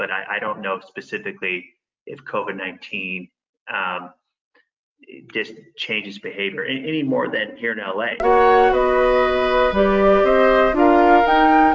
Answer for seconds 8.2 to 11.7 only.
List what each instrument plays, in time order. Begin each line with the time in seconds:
8.20 bassoon A#3, clarinet F#4, oboe C#5, flute F#5
8.71 bassoon B3, oboe B4, flute D#5
9.71 bassoon G3, clarinet G4, flute D5
10.23 bassoon C4, oboe C5, flute D#5
10.72 bassoon D4, clarinet F4, oboe A#4, flute F5
11.24 clarinet D#4, bassoon D#4, flute G5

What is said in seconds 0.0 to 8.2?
But I, I don't know specifically if COVID-19 um, just changes behavior any more than here in LA.